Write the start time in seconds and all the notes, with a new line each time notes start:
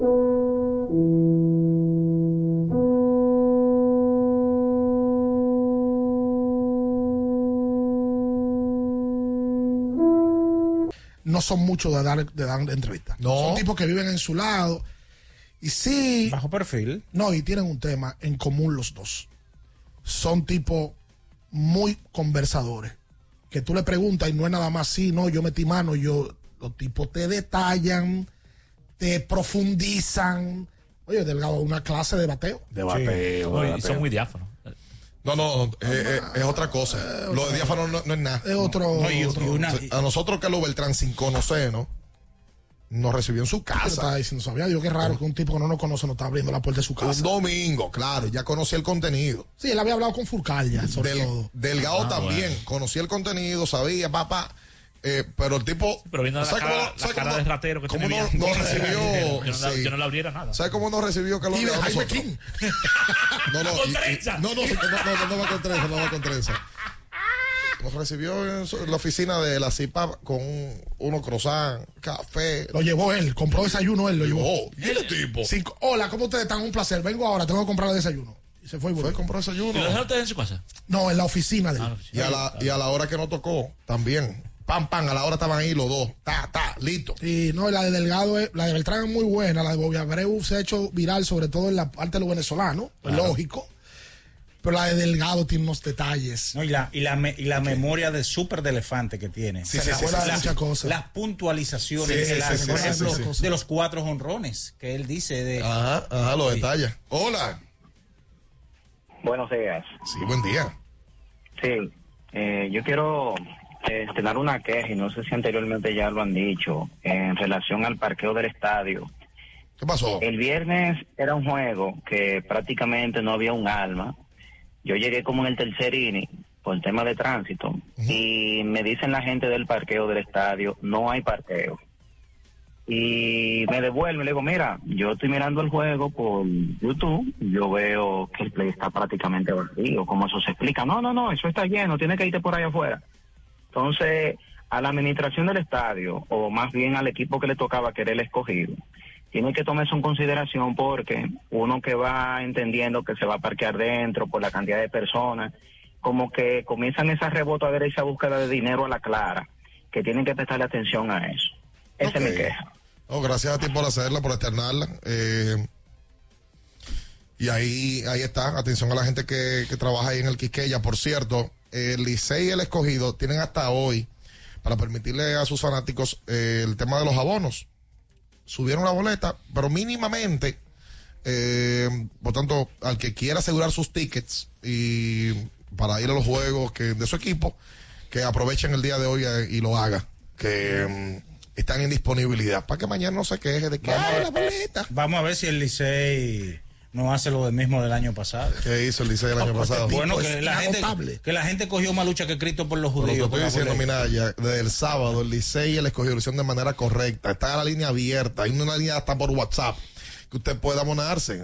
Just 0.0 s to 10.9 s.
0.00 B3
0.88 E3
2.70 B3
9.97 E4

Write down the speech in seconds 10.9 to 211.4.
no son mucho de dar, de dar entrevistas. No. Son tipos que viven en su lado. Y sí. Bajo perfil. No, y tienen un tema en común los dos. Son tipos muy conversadores. Que tú le preguntas y no es nada más sí, no, yo metí mano, yo. Los tipos te detallan, te profundizan. Oye, Delgado, una clase de bateo. De bateo, No, y son muy diáfanos. No, no, eh, eh, es otra cosa. Lo de diáfano no, no es nada. Es otro- No, y- otro- y una- a nosotros que lo Beltrán sin conocer, ¿no? Nos recibió en su ¿Qué le casa. diciendo? Sabía yo qué raro que un tipo que no nos conoce nos está abriendo la puerta de su Un casa. domingo, claro, ya conocía el contenido. Sí, él había hablado con Furcal ya, sobre Del- todo. Delgado Ah, también, bueno. conocía el contenido, sabía, papá. Eh, pero el tipo. Pero viendo la ¿sabe cara, cómo- la cara cómo- de ratero que cómo no, no recibió? yo, no, la- sí. yo no le abriera nada. ¿Sabe cómo no recibió nosotros? King. No, no, Con y- y- trenza. no, no, no, no, no va con trenza, no va con trenza. Nos recibió en su- en la oficina de la CIPA con un- unos croissants, café. Lo llevó él, compró desayuno él, lo llevó. Oh, ¿y el tipo? Cinco- Hola, ¿cómo ustedes están? Un placer. Vengo ahora, tengo que comprar el desayuno. Y se fue y volvió. a comprar desayuno. ¿Y lo dejaron ustedes en su casa? No, en la oficina de él. Y a, la, y a la hora que nos tocó, también. Pam, pam, a la hora estaban ahí los dos. Ta, ta, listo. Sí, no, y la de Delgado, es- la de Beltrán es muy buena, la de Bobby Abreu se ha hecho viral, sobre todo en la parte de los venezolanos, lógico. Pero la de Delgado tiene unos detalles. No, y la, y la, me- y la memoria de súper de elefante que tiene. Sí, Se sí, de muchas cosas. las puntualizaciones, Sí, sí, las- sí, por sí, ejemplo, sí, sí. de los cuatro honrones que él dice de. Ajá, ajá, lo detalla. Hola. Buenos días. Sí, buen día. Sí, eh, yo quiero este, dar una queja y no sé si anteriormente ya lo han dicho en relación al parqueo del estadio. ¿Qué pasó? El viernes era un juego que prácticamente no había un alma. Yo llegué como en el tercer inning por el tema de tránsito y me dicen la gente del parqueo del estadio, no hay parqueo. Y me devuelven, le digo, mira, yo estoy mirando el juego por YouTube, yo veo que el play está prácticamente vacío, ¿cómo eso se explica? No, no, no, eso está lleno, tiene que irte por ahí afuera. Entonces, a la administración del estadio, o más bien al equipo que le tocaba, que era el escogido, tiene que tomar eso en consideración porque uno que va entendiendo que se va a parquear dentro por la cantidad de personas, como que comienzan esa rebotadera y esa búsqueda de dinero a la clara, que tienen que prestarle atención a eso. Esa es mi queja. Oh, gracias a ti por hacerla, por externarla. Eh, y ahí, ahí está. Atención a la gente que, que trabaja ahí en el Quisqueya. Por cierto, el Licey y el Escogido tienen hasta hoy para permitirle a sus fanáticos eh, el tema de los abonos. Subieron la boleta, pero mínimamente. eh, por tanto, al que quiera asegurar sus tickets y para ir a los juegos que de su equipo, que aprovechen el día de hoy eh, y lo haga. Que mm, están en disponibilidad. Para que mañana no se queje de que Vamos, "Ay, a la ver, boleta. vamos a ver si el Licey no hace lo mismo del año pasado. ¿Qué hizo el Licey el año pasado? Bueno, que la, gente, que la gente cogió más lucha que Cristo por los Pero te judíos. estoy la diciendo, boleta. Minaya, desde el sábado, el Licey lo hicieron de manera correcta. Está la línea abierta. Hay una línea hasta por WhatsApp que usted pueda abonarse.